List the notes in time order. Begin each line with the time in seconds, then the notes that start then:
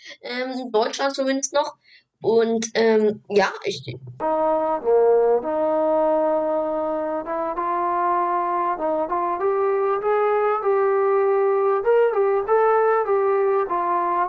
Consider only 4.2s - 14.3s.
4.20 D#4
4.81 A#3
5.42 D#4
7.25 E4
7.56 F4
8.78 D#4
9.09 F4
9.39 G4
10.01 G#4
10.62 G4
11.84 A#4
12.13 G4
12.47 A4
13.05 G4
13.68 F4